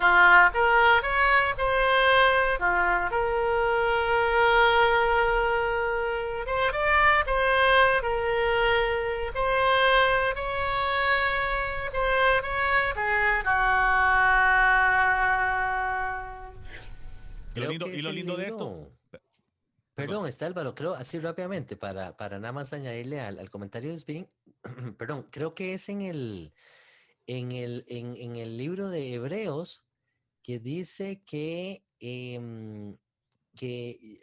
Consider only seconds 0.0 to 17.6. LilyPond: \new Staff \with { instrumentName = "oboe" } { \time 4/4 \tempo 4 = 116 f'4 ais'4 cis''4 c''4~ | c''4 f'4 ais'2~ | ais'1~ | ais'8 c''8 d''4 c''4. ais'8~ |
ais'2 c''2 | cis''2. c''4 | cis''4 gis'4 fis'2~ | fis'1 | }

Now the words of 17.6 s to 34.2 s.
lo lindo, de esto... Perdón, está Álvaro, creo, así rápidamente, para, para nada más añadirle al, comentario de Sven, perdón, creo que es en el, en el, en, el libro de Hebreos que dice que, em, que